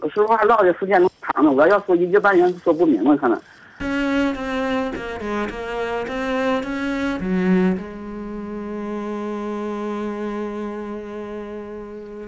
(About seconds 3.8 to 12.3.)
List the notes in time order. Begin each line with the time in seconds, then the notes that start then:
3.80 C#4
4.35 C4
4.95 A#3
5.20 G#3
5.49 A#3
6.07 C4
6.63 C#4
7.20 F#3
7.77 G#3